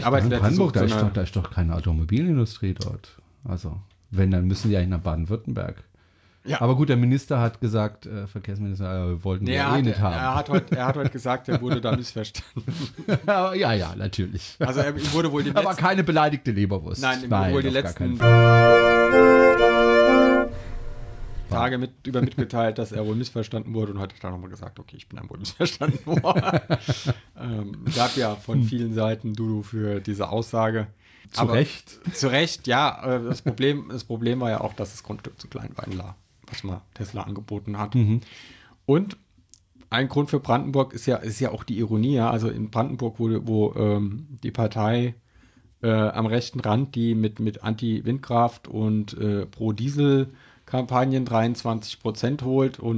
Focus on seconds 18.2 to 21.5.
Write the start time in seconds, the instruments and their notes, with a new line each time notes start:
18.20 tuba A#2, saxophone A#3, trumpet F4, violin D5
18.68 tuba A#3
19.08 tuba A3, saxophone C4, violin C5
19.56 saxophone A#3, tuba A#3, violin D5
20.04 saxophone C4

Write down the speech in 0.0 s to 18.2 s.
Arbeitsplätze Brandenburg, sucht, da ist, doch, da ist doch keine Automobilindustrie dort. Also, wenn, dann müssen die eigentlich nach Baden-Württemberg. Ja. Aber gut, der Minister hat gesagt, äh, Verkehrsminister, äh, wollten Nee, wir er, eh hat, nicht er, haben. hat heute, er hat heute gesagt, er wurde da missverstanden. ja, ja, natürlich. Also er, wurde wohl die Aber letzten, keine beleidigte Leberwurst. nein, ihm wurde wohl die letzten.